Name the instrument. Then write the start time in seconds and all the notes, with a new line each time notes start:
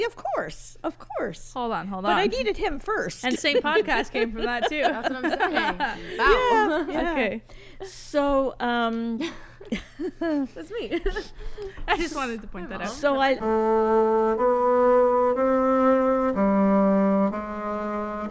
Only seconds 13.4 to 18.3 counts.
bassoon
13.40 A3
14.36 B3
15.35 C4
16.34 G3
17.30 G#3